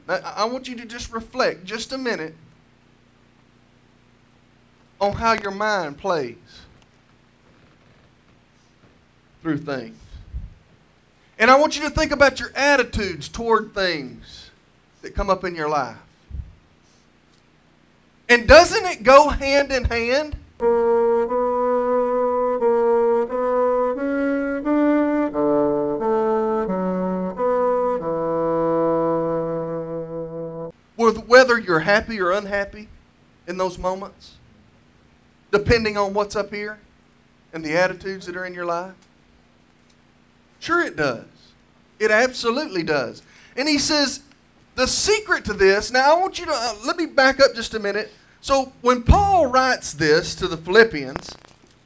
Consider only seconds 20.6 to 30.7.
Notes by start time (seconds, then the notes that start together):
20.60 A#3
21.27 B3
22.59 A#3
23.28 B3
23.95 C#4
24.63 D4
25.32 D3
25.99 A3
26.66 F#3
27.35 B3
27.99 E3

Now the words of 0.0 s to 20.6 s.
I want you to just reflect just a minute on how your mind plays through things. And I want you to think about your attitudes toward things that come up in your life. And doesn't it go hand in hand